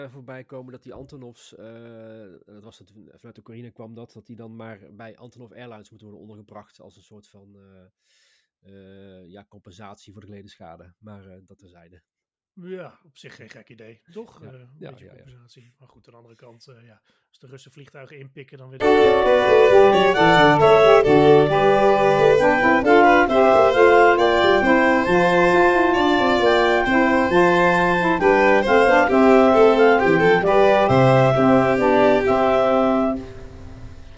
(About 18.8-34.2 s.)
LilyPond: <<
  \new Staff \with { instrumentName = "clarinet" } { \time 4/4 \tempo 4 = 134 d''2. fis''4 | e''4 d''2. | g''4 f''4 e''4 f''4 | g''2 a''2~ |
a''4 g''2 a''4~ | a''4 g''4 f''4 e''4~ | e''8 f''8 g''4 d''4 e''4~ | e''4 d''4 e''2 | }
  \new Staff \with { instrumentName = "violin" } { \time 4/4 a'4 b'4. cis''8 d''4 | cis''4 a'4 b'2~ | b'4 a'8 b'8 c''2 | d''4 c''2. |
d''2 c''2~ | c''4 b'4 c''4 g'4 | a'4 g'8 a'8 b'4 c''4 | g'1 | }
  \new Staff \with { instrumentName = "saxophone" } { \time 4/4 fis'2 g'4 a'4~ | a'8 g'8 fis'4 g'2 | d'8 e'8 f'4 g'4 f'4~ | f'4 e'4 f'2~ |
f'2 e'4 f'4~ | f'8 e'8 d'4 c'8 d'8 c'4~ | c'2 g'2 | c'4 d'4 c'2 | }
  \new Staff \with { instrumentName = "tuba" } { \time 4/4 d'8 cis'8 b8 a8 g8 fis8 e8 d8 | a4 d4 g4. a8 | b8 c'8 d'4 c'8 ais8 a4 | ais8 g8 c'4 f4 f'8 e'8 |
d'8 c'8 ais4 c'4 f4~ | f4 g4 a8 b8 c'4 | a4 e8 f8 g4 c4 | c'4 b4 c'2 | }
>>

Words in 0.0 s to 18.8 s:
voorbij komen dat die Antonovs, dat was het, vanuit de Oekraïne kwam dat, dat die dan maar bij Antonov Airlines moeten worden ondergebracht als een soort van ja, compensatie voor de geleden schade. Maar dat terzijde. Ja, op zich geen gek idee, toch? Ja, uh, een ja, beetje ja, compensatie. Maar goed, aan de andere kant, uh, ja, als de Russen vliegtuigen inpikken, dan weet